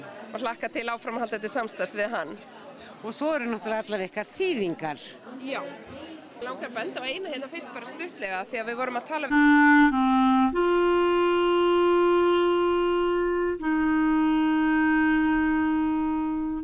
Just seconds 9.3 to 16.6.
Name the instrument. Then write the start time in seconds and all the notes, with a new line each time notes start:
clarinet
9.30 D4
9.90 C4
10.52 F4
13.59 D#4